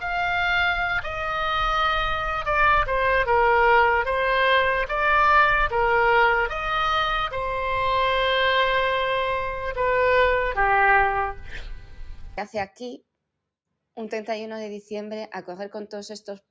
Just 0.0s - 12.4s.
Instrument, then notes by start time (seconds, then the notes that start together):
oboe
0.00 F5
1.03 D#5
2.45 D5
2.86 C5
3.25 A#4
4.05 C5
4.88 D5
5.70 A#4
6.49 D#5
7.31 C5
9.76 B4
10.55 G4